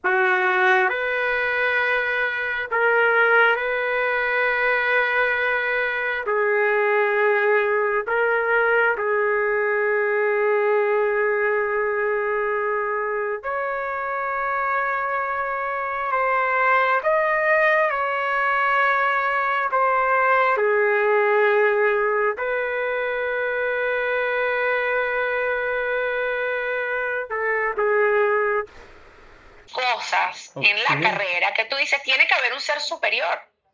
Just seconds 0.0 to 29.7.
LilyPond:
\new Staff \with { instrumentName = "trumpet" } { \time 4/4 \tempo 4 = 67 fis'4 b'2 ais'4 | b'2. gis'4~ | gis'4 ais'4 gis'2~ | gis'2. cis''4~ |
cis''2 c''4 dis''4 | cis''2 c''4 gis'4~ | gis'4 b'2.~ | b'2~ b'8 a'8 gis'4 | }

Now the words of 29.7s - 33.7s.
cosas en la carrera que tú dices, tiene que haber un ser superior.